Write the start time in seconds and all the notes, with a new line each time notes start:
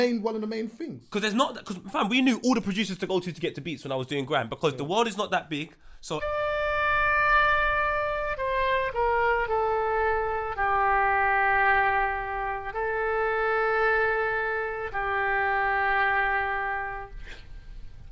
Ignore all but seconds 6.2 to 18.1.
6.20 D5
8.37 C5
8.93 A#4
9.48 A4
10.56 G4
12.73 A4
14.92 G4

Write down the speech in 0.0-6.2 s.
main one of the main things. because there's not because fam, we knew all the producers to go to to get to beats when I was doing grime because the world is not that big, so